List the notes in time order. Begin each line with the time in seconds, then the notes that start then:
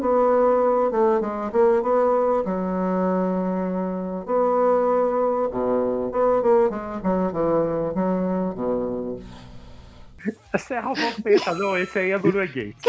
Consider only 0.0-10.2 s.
0.00 B3
0.91 A3
1.20 G#3
1.52 A#3
1.82 B3
2.45 F#3
4.26 B3
5.50 B2
6.11 B3
6.42 A#3
6.69 G#3
7.03 F#3
7.32 E3
7.94 F#3
8.54 B2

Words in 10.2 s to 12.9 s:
Serra Vampeta, não, esse aí é norueguês.